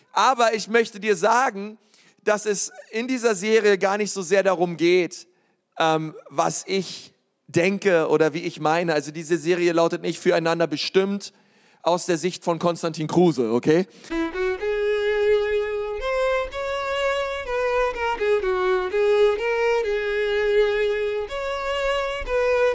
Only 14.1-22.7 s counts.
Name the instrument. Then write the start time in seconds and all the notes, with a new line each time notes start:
violin
14.10 E4
14.33 F#4
14.60 G#4
16.00 C5
16.52 C#5
17.45 B4
17.94 A#4
18.18 G#4
18.42 F#4
18.91 G#4
19.38 A#4
19.83 G#4
21.28 C#5
22.26 B4